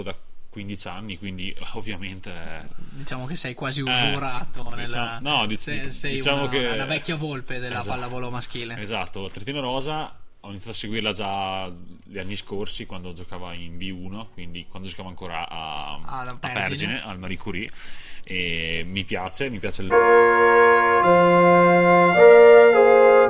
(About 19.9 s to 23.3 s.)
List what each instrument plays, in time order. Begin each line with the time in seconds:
19.90 tuba A#3, trombone F4, horn A#4, trumpet C#5
21.02 tuba F3, horn C5, trumpet F5
22.14 tuba A#3, trombone A#4, horn D5
22.73 trombone G#4, horn C5